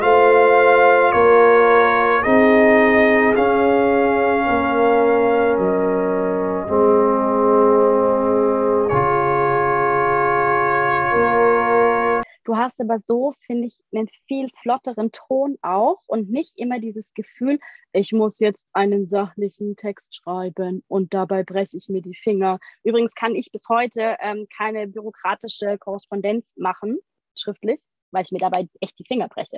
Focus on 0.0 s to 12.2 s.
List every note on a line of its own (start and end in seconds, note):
0.00 1.13 A3
0.00 2.22 F4
0.00 1.13 C5
0.00 1.12 F5
1.12 2.25 A#3
1.12 2.22 A#4
1.12 2.22 C#5
2.22 3.36 C4
2.22 3.34 D#4
2.22 4.44 G#4
2.22 3.34 D#5
3.36 6.67 C#4
3.36 4.48 C#4
3.36 5.56 F5
4.45 5.57 A#3
4.45 6.67 A#4
5.56 6.69 F#3
5.56 8.89 D#5
6.67 8.91 G#3
6.67 8.89 C4
6.67 11.10 G#4
8.89 11.14 C#3
8.89 12.23 F4
8.89 12.22 C#5
11.10 12.23 A#3
11.10 12.21 A#4